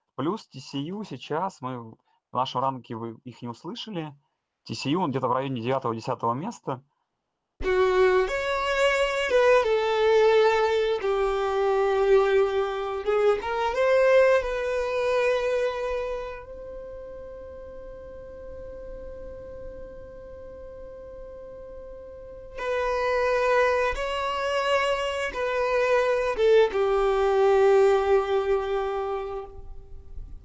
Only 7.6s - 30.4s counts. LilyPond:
\new Staff \with { instrumentName = "violin" } { \time 4/4 \tempo 4 = 88 fis'4 cis''4. b'8 a'4~ | a'4 g'2. | gis'8 ais'8 c''4 b'2~ | b'4 c''2.~ |
c''1~ | c''2 b'2 | cis''2 b'4. a'8 | g'1 | }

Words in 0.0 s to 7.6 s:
Плюс TCU сейчас, мы в нашем ранке вы их не услышали, TCU он где-то в районе 9-10 места.